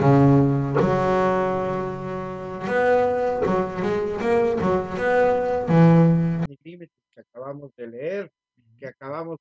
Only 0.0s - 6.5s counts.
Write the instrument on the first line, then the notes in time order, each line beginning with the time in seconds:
double bass
0.00 C#3
0.79 F#3
2.67 B3
3.45 F#3
3.82 G#3
4.20 A#3
4.60 F#3
4.97 B3
5.68 E3